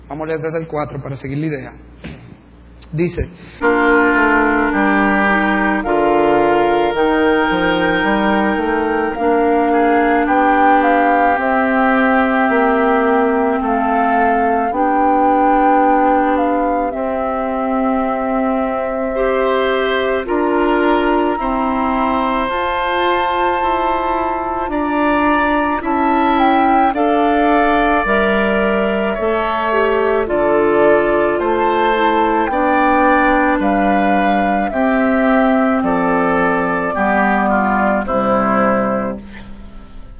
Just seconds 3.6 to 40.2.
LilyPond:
<<
  \new Staff \with { instrumentName = "flute" } { \time 4/4 \tempo 4 = 54 ais'2 f''4 g''4~ | g''4 f''4 g''8 f''8 e''4~ | e''4 f''4 g''4. f''8 | e''2. ais''4~ |
ais''4 a''2 ais''4 | a''8 g''8 f''4 e''2 | d''4 a''4 g''4 f''4 | e''4 d''2 c''4 | }
  \new Staff \with { instrumentName = "oboe" } { \time 4/4 f'4 g'4 ais'2~ | ais'4. gis'8 g'2~ | g'4 a'4 g'2~ | g'2 c''4 ais'4 |
c''2. d''4 | e''4 d''2 cis''4 | a'4 c''4 d''4 b'4 | g'4 a'4 g'8 f'8 e'4 | }
  \new Staff \with { instrumentName = "clarinet" } { \time 4/4 d'4. dis'8 f'4 dis'4~ | dis'4 d'2 c'4~ | c'2 d'2 | c'2 g'4 f'4 |
c'4 f'2. | e'4 a'4 ais'4 a'8 g'8 | f'4. e'8 d'2 | c'2 b4 g4 | }
  \new Staff \with { instrumentName = "bassoon" } { \time 4/4 ais8 a8 g4 d4 dis8 f8 | g8 a8 ais4 b4 c'4 | ais4 a4 b2 | c'2. d'4 |
e'4 f'4 e'4 d'4 | cis'4 d'4 g4 a4 | d4 a4 b4 g4 | c'4 f4 g4 c4 | }
>>